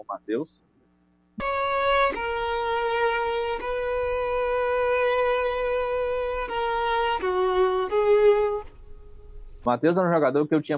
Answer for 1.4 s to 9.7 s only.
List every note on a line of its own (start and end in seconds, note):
1.40 2.12 C#5
2.14 3.59 A#4
3.60 6.48 B4
6.48 7.20 A#4
7.21 7.89 F#4
7.89 8.62 G#4